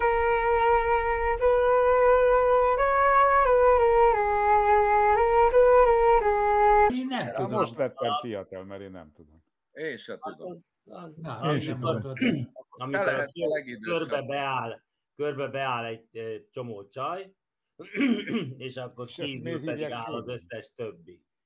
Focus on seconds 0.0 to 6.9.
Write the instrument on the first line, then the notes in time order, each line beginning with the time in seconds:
flute
0.00 A#4
1.39 B4
2.77 C#5
3.45 B4
3.79 A#4
4.13 G#4
5.16 A#4
5.52 B4
5.85 A#4
6.20 G#4